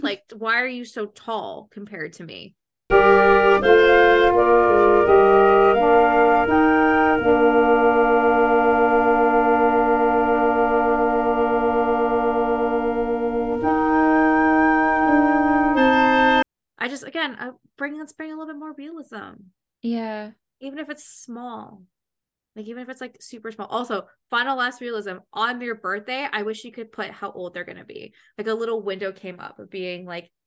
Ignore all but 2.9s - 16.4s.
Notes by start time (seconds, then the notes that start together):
2.90 G3 G4 A#4 D5
3.61 A3 F4 C5 F5
4.32 A#3 A#4 D5
4.67 G#3
5.04 G3 G4 D#5
5.73 A#3 D4 F5
6.46 D#4 G5
7.17 A#3 D4 F5
13.59 D#4 G5
15.06 D4
15.75 C4 C5 A5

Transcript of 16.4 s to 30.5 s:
I just again I bring let's bring a little bit more realism yeah even if it's small. Like even if it's like super small. Also, final last realism on your birthday, I wish you could put how old they're gonna be. Like a little window came up of being like,